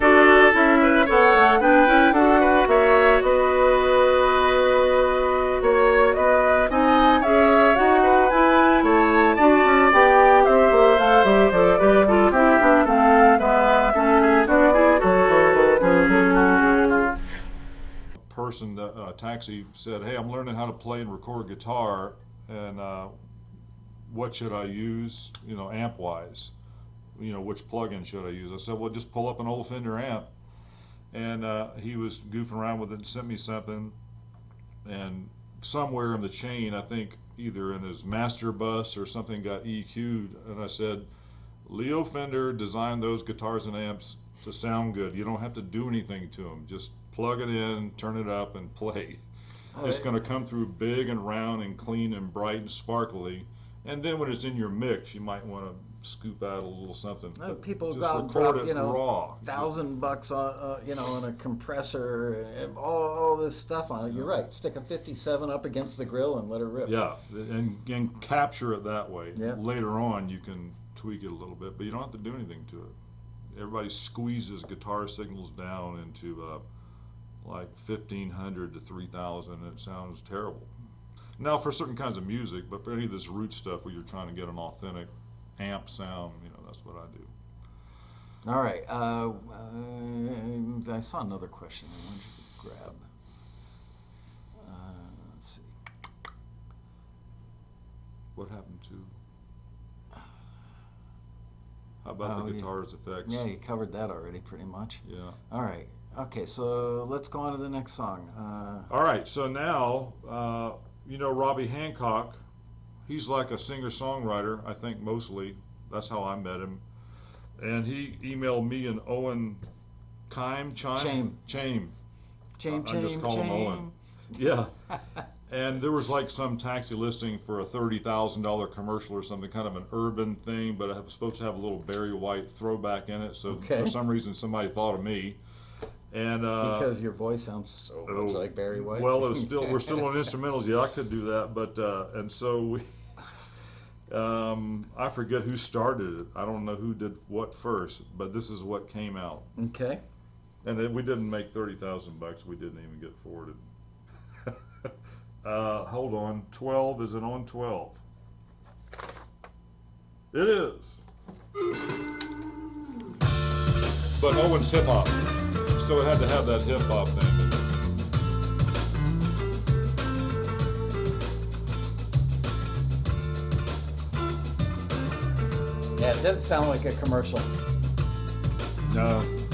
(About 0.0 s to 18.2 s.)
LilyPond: <<
  \new Staff \with { instrumentName = "flute" } { \time 4/4 \tempo 4 = 112 d''4 e''4 fis''4 g''4 | fis''4 e''4 dis''2~ | dis''2~ dis''8 cis''4 dis''8~ | dis''8 gis''4 e''4 fis''4 gis''8~ |
gis''8 a''2 g''4 e''8~ | e''8 f''8 e''8 d''4. e''4 | f''4 e''2 d''4 | cis''4 b'4 a'4 gis'4 | }
  \new Staff \with { instrumentName = "oboe" } { \time 4/4 a'4. b'8 cis''4 b'4 | a'8 b'8 cis''4 b'2~ | b'2~ b'8 cis''4 b'8~ | b'8 dis''4 cis''4. b'4~ |
b'8 cis''4 d''2 c''8~ | c''2 b'8 a'8 g'4 | a'4 b'4 a'8 gis'8 fis'8 gis'8 | a'4. gis'4 fis'4 f'8 | }
  \new Staff \with { instrumentName = "clarinet" } { \time 4/4 fis'4 e'4 a'4 d'8 e'8 | fis'1~ | fis'1~ | fis'8 dis'4 gis'4 fis'4 e'8~ |
e'4. fis'4 g'4.~ | g'8 a'8 g'8 a'8 g'8 f'8 e'8 d'8 | c'4 b4 cis'4 d'8 e'8 | fis'4. cis'2~ cis'8 | }
  \new Staff \with { instrumentName = "bassoon" } { \time 4/4 d'4 cis'4 b8 a8 b8 cis'8 | d'4 ais4 b2~ | b2~ b8 ais4 b8~ | b8 c'4 cis'4 dis'4 e'8~ |
e'8 a4 d'8 cis'8 b4 c'8 | ais8 a8 g8 f8 g4 c'8 b8 | a4 gis4 a4 b4 | fis8 e8 dis8 f8 fis4 cis4 | }
>>